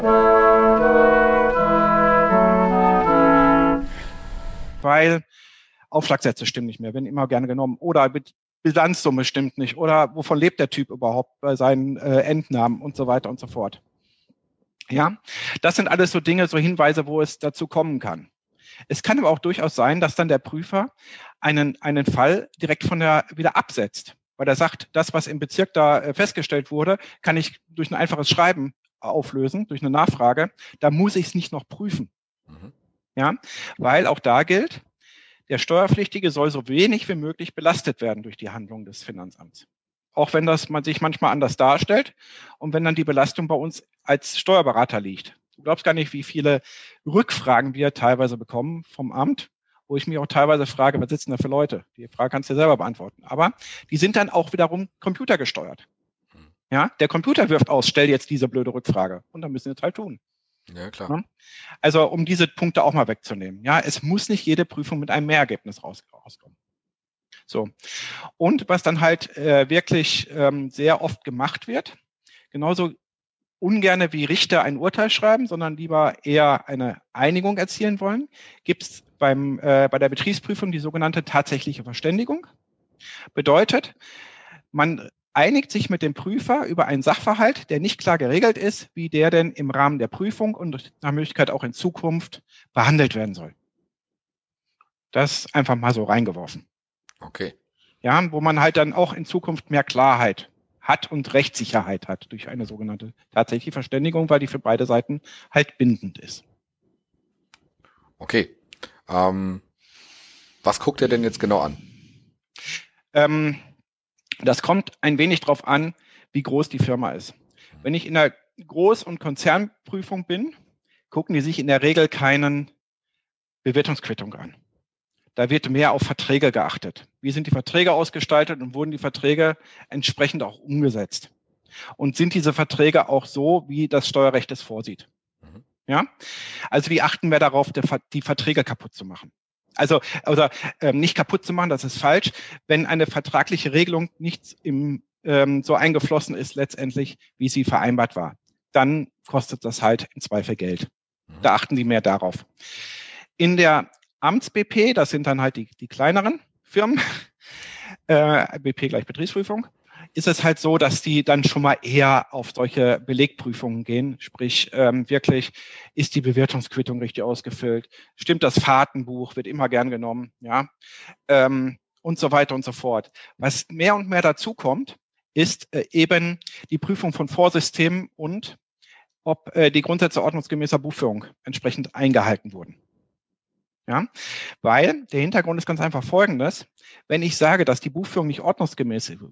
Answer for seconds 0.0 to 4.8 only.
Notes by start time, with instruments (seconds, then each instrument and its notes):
0.00 clarinet A3, bassoon A3, flute C#5
0.06 oboe E4
0.77 bassoon D#3, oboe F#4, flute B4
1.53 bassoon E3, clarinet G#3, oboe E4
2.28 bassoon F#3, clarinet A3, flute A4
2.68 clarinet B3, oboe D#4
3.03 bassoon E3, clarinet C#4, oboe E4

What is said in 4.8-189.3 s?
weil Aufschlagsätze stimmen nicht mehr, werden immer gerne genommen. Oder Bilanzsumme stimmt nicht. Oder wovon lebt der Typ überhaupt bei seinen äh, Entnahmen und so weiter und so fort. Ja, das sind alles so Dinge, so Hinweise, wo es dazu kommen kann. Es kann aber auch durchaus sein, dass dann der Prüfer einen, einen Fall direkt von der wieder absetzt, weil er sagt, das, was im Bezirk da äh, festgestellt wurde, kann ich durch ein einfaches Schreiben auflösen durch eine Nachfrage, da muss ich es nicht noch prüfen. Mhm. Ja, weil auch da gilt, der Steuerpflichtige soll so wenig wie möglich belastet werden durch die Handlung des Finanzamts. Auch wenn das man sich manchmal anders darstellt und wenn dann die Belastung bei uns als Steuerberater liegt. Du glaubst gar nicht, wie viele Rückfragen wir teilweise bekommen vom Amt, wo ich mich auch teilweise frage, was sitzen da für Leute? Die Frage kannst du selber beantworten. Aber die sind dann auch wiederum computergesteuert. Ja, der Computer wirft aus, stell jetzt diese blöde Rückfrage. Und dann müssen wir es halt tun. Ja, klar. Also um diese Punkte auch mal wegzunehmen. Ja, es muss nicht jede Prüfung mit einem Mehrergebnis raus, rauskommen. So. Und was dann halt äh, wirklich ähm, sehr oft gemacht wird, genauso ungerne wie Richter ein Urteil schreiben, sondern lieber eher eine Einigung erzielen wollen, gibt es beim äh, bei der Betriebsprüfung die sogenannte tatsächliche Verständigung. Bedeutet, man einigt sich mit dem Prüfer über einen Sachverhalt, der nicht klar geregelt ist, wie der denn im Rahmen der Prüfung und nach Möglichkeit auch in Zukunft behandelt werden soll. Das einfach mal so reingeworfen. Okay. Ja, wo man halt dann auch in Zukunft mehr Klarheit hat und Rechtssicherheit hat durch eine sogenannte tatsächliche Verständigung, weil die für beide Seiten halt bindend ist. Okay. Ähm, was guckt ihr denn jetzt genau an? Ähm, das kommt ein wenig drauf an, wie groß die Firma ist. Wenn ich in der Groß- und Konzernprüfung bin, gucken die sich in der Regel keinen Bewertungsquittung an. Da wird mehr auf Verträge geachtet. Wie sind die Verträge ausgestaltet und wurden die Verträge entsprechend auch umgesetzt? Und sind diese Verträge auch so, wie das Steuerrecht es vorsieht? Mhm. Ja, also wie achten wir darauf, die Verträge kaputt zu machen? Also oder ähm, nicht kaputt zu machen, das ist falsch. Wenn eine vertragliche Regelung nicht im, ähm, so eingeflossen ist letztendlich, wie sie vereinbart war, dann kostet das halt im Zweifel Geld. Mhm. Da achten die mehr darauf. In der Amts-BP, das sind dann halt die, die kleineren Firmen, äh, BP gleich Betriebsprüfung, ist es halt so, dass die dann schon mal eher auf solche Belegprüfungen gehen. Sprich, ähm, wirklich, ist die Bewertungsquittung richtig ausgefüllt? Stimmt das Fahrtenbuch? Wird immer gern genommen, ja. Ähm, und so weiter und so fort. Was mehr und mehr dazu kommt, ist äh, eben die Prüfung von Vorsystemen und ob äh, die Grundsätze ordnungsgemäßer Buchführung entsprechend eingehalten wurden. Ja, weil der Hintergrund ist ganz einfach folgendes. Wenn ich sage, dass die Buchführung nicht ordnungsgemäß